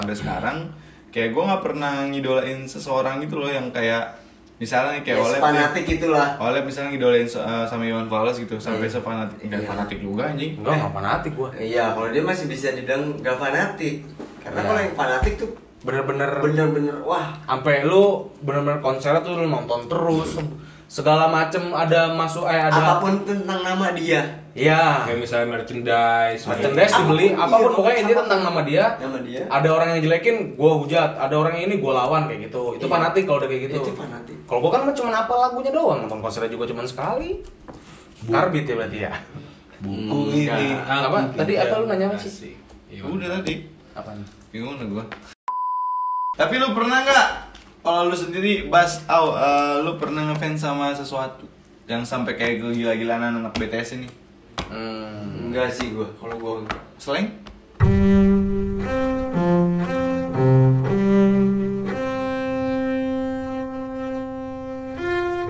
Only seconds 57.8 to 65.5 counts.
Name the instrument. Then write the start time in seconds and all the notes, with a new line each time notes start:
double bass
57.81 G3
58.85 C4
59.34 F3
59.85 C4
60.35 C3
60.88 G3
61.91 C4
64.97 F4